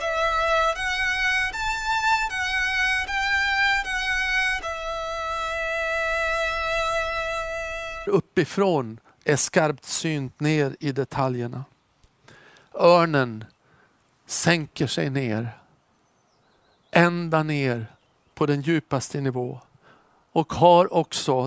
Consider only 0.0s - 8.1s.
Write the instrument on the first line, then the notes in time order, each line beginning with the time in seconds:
violin
0.00 E5
0.75 F#5
1.52 A5
2.29 F#5
3.07 G5
3.84 F#5
4.62 E5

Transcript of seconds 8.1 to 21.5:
uppifrån är skarpt synt ner i detaljerna. Örnen sänker sig ner, ända ner på den djupaste nivå och har också